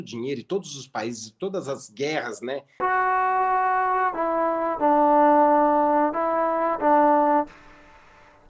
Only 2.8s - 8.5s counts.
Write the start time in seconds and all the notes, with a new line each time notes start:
2.80 F#4
4.13 E4
4.79 D4
6.12 E4
6.80 D4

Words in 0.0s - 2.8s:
dinheiro, e todos os países, todas as guerras, né,